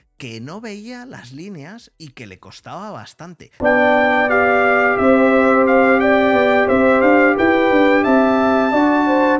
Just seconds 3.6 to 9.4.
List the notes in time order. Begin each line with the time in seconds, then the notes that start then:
3.60 B3 D4 D5 G5
4.29 G4 F5
4.97 C4 C5 E5
5.66 F5
5.99 D5 G5
6.32 B3
6.66 C4 C5 E5
7.01 D4 F5
7.36 E4 B4 G5
7.70 D4
8.03 C4 E5 A5
8.72 D4 F#4 D5
9.06 C5